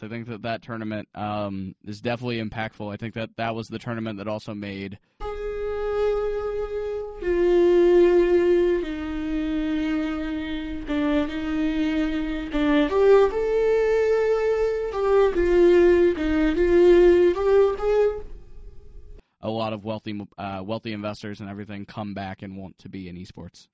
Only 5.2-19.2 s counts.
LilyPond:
\new Staff \with { instrumentName = "viola" } { \time 4/4 \tempo 4 = 148 gis'1~ | gis'4 f'2.~ | f'4 dis'2.~ | dis'2 d'4 dis'4~ |
dis'2 d'4 g'4 | a'1 | g'4 f'2 dis'4 | f'2 g'4 gis'4 | }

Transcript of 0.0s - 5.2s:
I think that that tournament um, is definitely impactful. I think that that was the tournament that also made